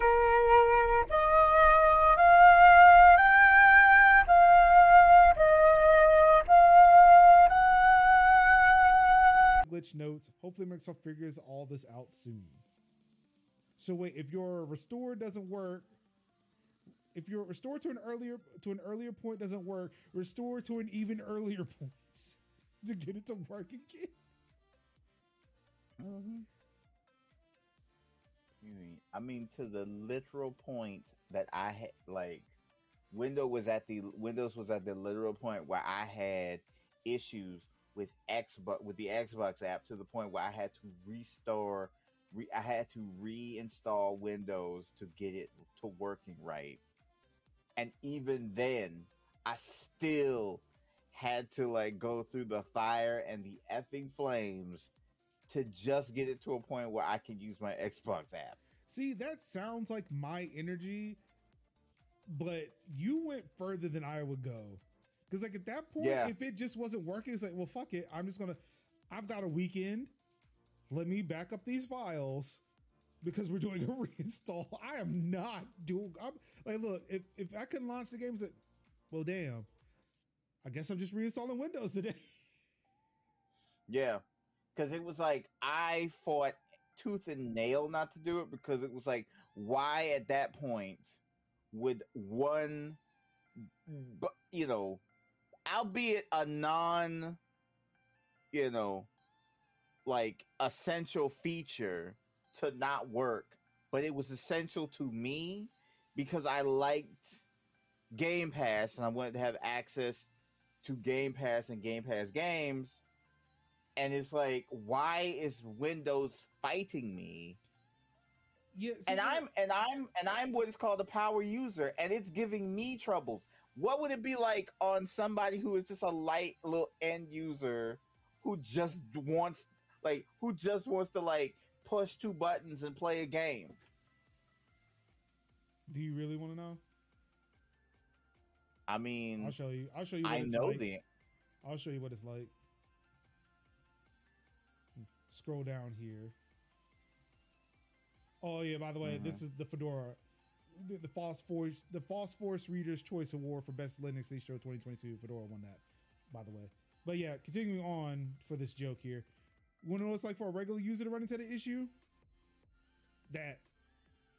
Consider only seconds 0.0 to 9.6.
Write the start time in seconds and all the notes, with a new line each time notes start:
0.00 A#4
1.10 D#5
2.17 F5
3.17 G5
4.27 F5
5.36 D#5
6.47 F5
7.48 F#5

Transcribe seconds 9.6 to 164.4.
glitch notes. Hopefully, Microsoft figures all this out soon. So wait, if your restore doesn't work, if your restore to an earlier to an earlier point doesn't work, restore to an even earlier point to get it to work again. Mm-hmm. Mean, I mean, to the literal point that I had, like, Windows was at the Windows was at the literal point where I had issues with Xbox with the Xbox app to the point where I had to restore, re, I had to reinstall Windows to get it to working right, and even then, I still had to like go through the fire and the effing flames to just get it to a point where I can use my Xbox app. See, that sounds like my energy, but you went further than I would go. Because like at that point, Yeah. if it just wasn't working, it's like, well, fuck it. I'm just gonna. I've got a weekend. Let me back up these files because we're doing a reinstall. I am not doing. I'm like, look, if if I can launch the games, that, well, damn. I guess I'm just reinstalling Windows today. Yeah. Because it was like I fought tooth and nail not to do it because it was like, why at that point would one, but you know, albeit a non, you know, like essential feature to not work, but it was essential to me because I liked Game Pass and I wanted to have access to Game Pass and Game Pass games. And it's like why is windows fighting me? Yeah, see, and i'm and i'm and i'm what is called a power user and it's giving me troubles. What would it be like on somebody who is just a light little end user who just wants like who just wants to like push two buttons and play a game Do you really want to know? i mean I'll show you. I'll show you. What i it's know like. the I'll show you what it's like. Scroll down here. Oh yeah, by the way, this mm-hmm. is the Fedora, the, the FOSS Force, the FOSS Force Readers Choice Award for Best Linux Distro 2022. Fedora won that, by the way. But yeah, continuing on for this joke here. Want to know what it's like for a regular user to run into the issue? That